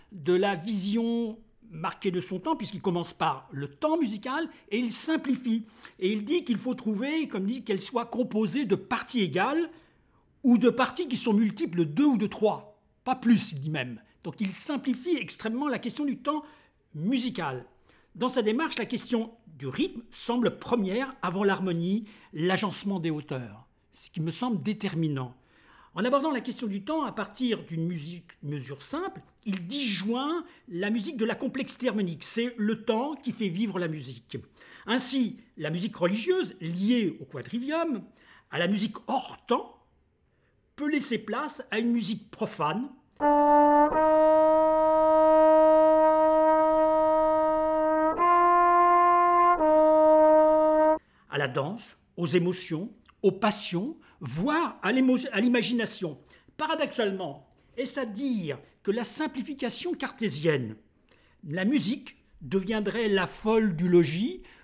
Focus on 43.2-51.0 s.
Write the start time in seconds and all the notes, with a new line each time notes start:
43.20 D4
43.93 D#4
48.17 F4
49.58 D#4